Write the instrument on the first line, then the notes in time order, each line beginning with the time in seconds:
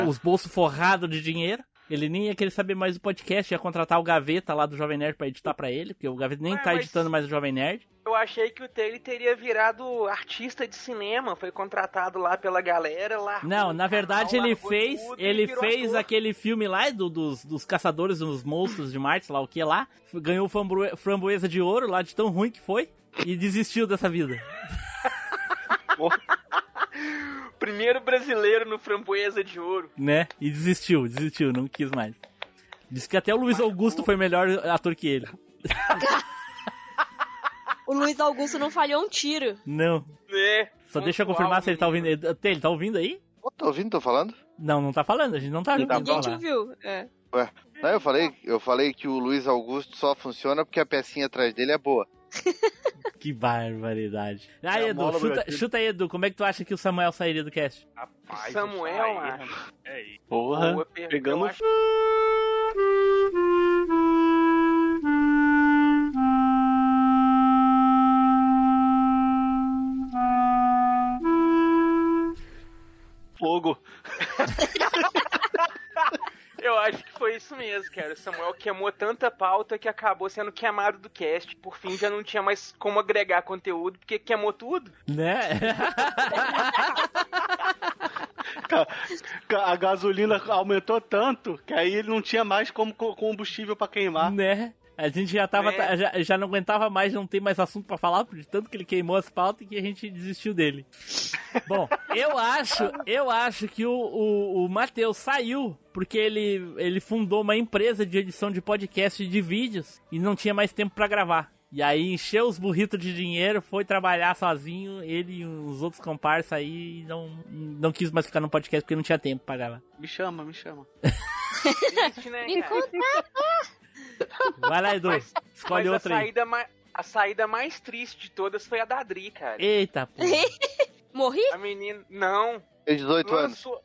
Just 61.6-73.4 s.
clarinet
61.60 A4
62.74 G4
63.31 F4
63.86 E4
65.00 D4
66.11 C4
70.09 B3
71.20 E4